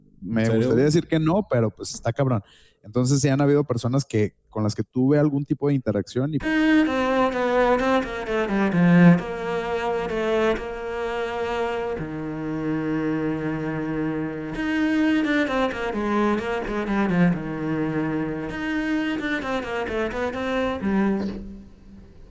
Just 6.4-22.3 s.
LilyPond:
\new Staff \with { instrumentName = "cello" } { \time 4/4 \tempo 4 = 129 dis'4 c'4 b4 c'8 ais8 | a8 g8 f4 ais2 | a4 ais2. | dis1~ |
dis4. dis'4. d'8 c'8 | ais8 gis4 ais8 gis8 g8 f8 dis8~ | dis2 dis'4. d'8 | c'8 ais8 a8 b8 c'4 g4 | }